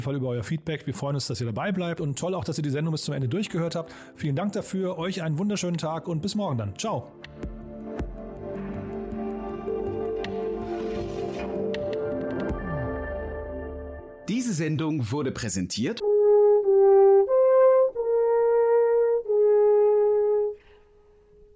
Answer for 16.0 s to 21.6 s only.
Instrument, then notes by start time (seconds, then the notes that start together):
horn
16.00 G#4
16.63 G4
17.27 C5
17.95 A#4
19.25 G#4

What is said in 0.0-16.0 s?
Fall über euer Feedback. Wir freuen uns, dass ihr dabei bleibt und toll auch, dass ihr die Sendung bis zum Ende durchgehört habt. Vielen Dank dafür, euch einen wunderschönen Tag und bis morgen dann. Ciao. Diese Sendung wurde präsentiert